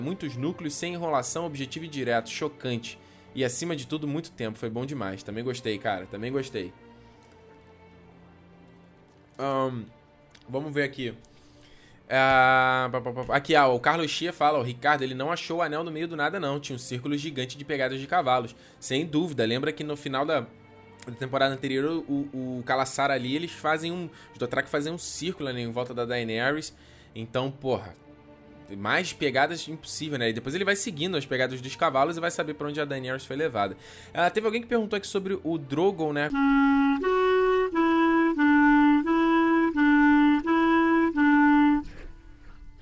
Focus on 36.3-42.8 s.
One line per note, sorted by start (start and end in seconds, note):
36.30 36.99 C#4
37.00 37.69 F#4
37.72 38.34 E4
38.34 39.03 D4
39.03 39.72 E4
39.73 40.42 D4
40.43 41.12 E4
41.12 41.81 D4